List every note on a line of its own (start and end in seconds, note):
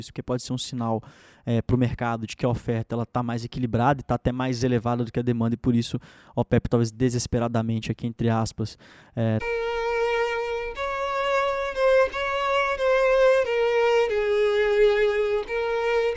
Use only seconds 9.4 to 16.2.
9.40 10.74 A#4
10.75 11.74 C#5
11.74 12.08 C5
12.12 12.77 C#5
12.77 13.44 C5
13.44 14.09 A#4
14.09 15.43 G#4
15.47 16.14 A#4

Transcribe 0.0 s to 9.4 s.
isso, porque pode ser um sinal é, para o mercado de que a oferta está mais equilibrada e está até mais elevada do que a demanda, e por isso a OPEP, talvez desesperadamente, aqui entre aspas, está é,